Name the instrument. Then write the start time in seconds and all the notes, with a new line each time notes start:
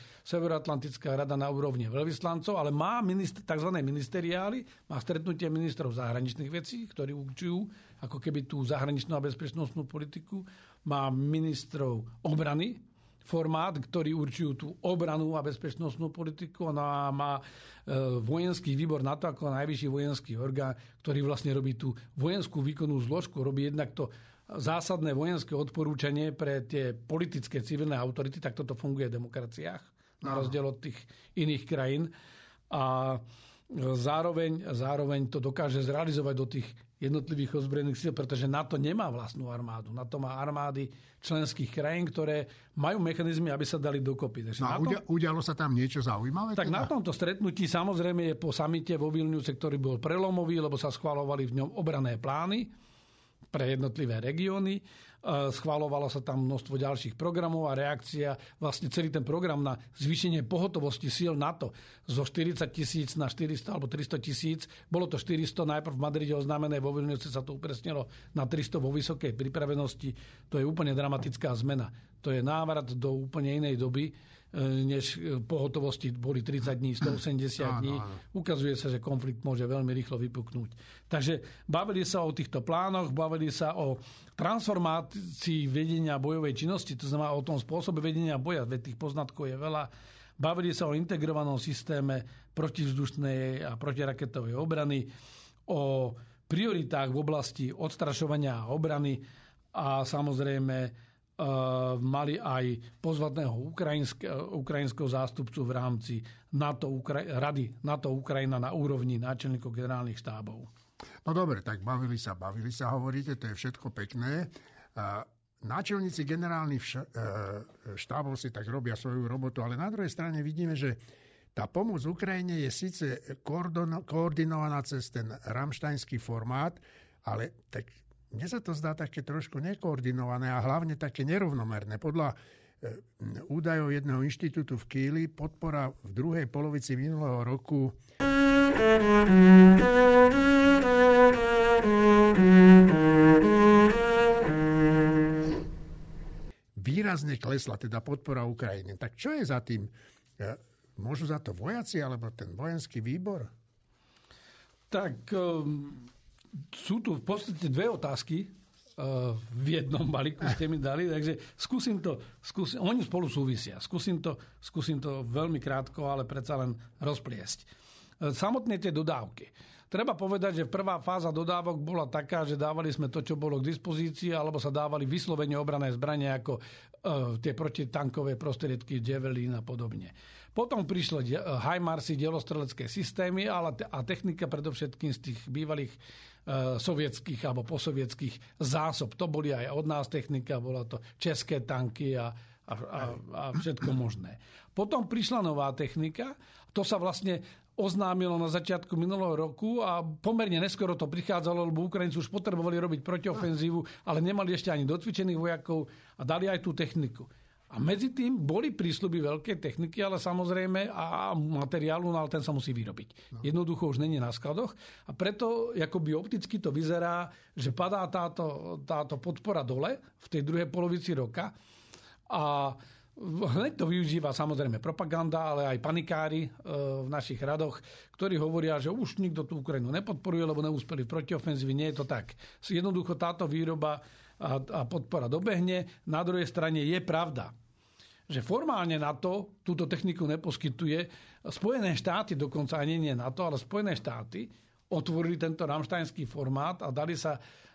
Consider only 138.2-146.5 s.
cello
138.20 C#4
138.77 A3
139.00 G#3
139.27 F#3
139.80 B3
140.31 C#4
140.82 B3
141.33 A#3
141.83 G#3
142.36 F#3
142.90 D#3
143.41 G#3
143.90 A#3
144.47 D#3